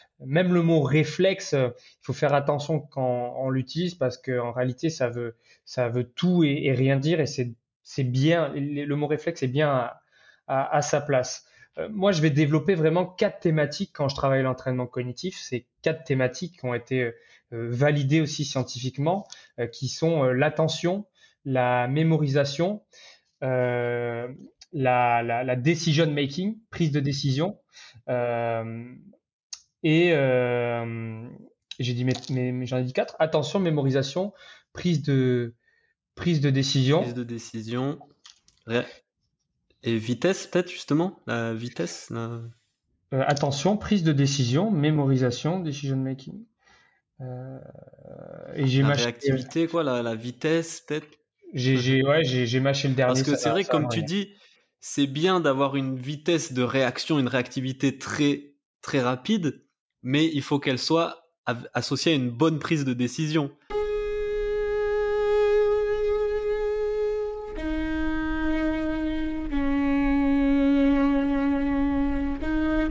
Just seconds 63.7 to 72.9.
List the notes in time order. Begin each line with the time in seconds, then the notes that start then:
63.70 G#4
67.56 D#4
69.50 C#4
72.41 D#4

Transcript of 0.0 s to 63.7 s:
Même le mot réflexe, euh, il faut faire attention quand on l'utilise parce qu'en réalité, ça veut ça veut tout et, rien dire et c'est bien le mot réflexe est bien à, à sa place. Euh, moi, je vais développer vraiment quatre thématiques quand je travaille l'entraînement cognitif. Ces quatre thématiques qui ont été euh, validées aussi scientifiquement, qui sont l'attention, la mémorisation, euh, la, la, la, decision making, prise de décision, euh, et euh, j'ai dit mais, mais, j'en ai dit quatre. Attention, mémorisation, prise de prise de décision. Prise de décision. Et vitesse peut-être justement la vitesse. La... Euh, attention, prise de décision, mémorisation, decision making. Euh, et j'ai ma réactivité quoi, la, la vitesse peut-être. J'ai ouais, j'ai mâché le dernier. Parce que c'est vrai, comme tu dis, c'est bien d'avoir une vitesse de réaction, une réactivité très très rapide, mais il faut qu'elle soit associée à une bonne prise de décision.